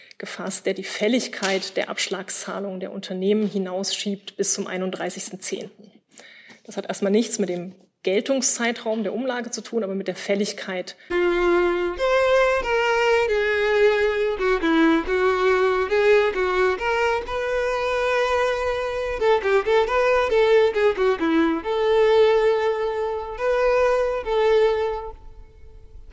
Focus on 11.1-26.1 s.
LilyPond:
\new Staff \with { instrumentName = "violin" } { \time 4/4 \tempo 4 = 137 f'2 c''4. ais'8~ | ais'4 gis'2~ gis'8 fis'8 | e'4 fis'2 gis'4 | fis'4 ais'4 b'2~ |
b'2~ b'8 a'8 g'8 a'8 | b'4 a'4 gis'8 fis'8 e'4 | a'1 | b'2 a'2 | }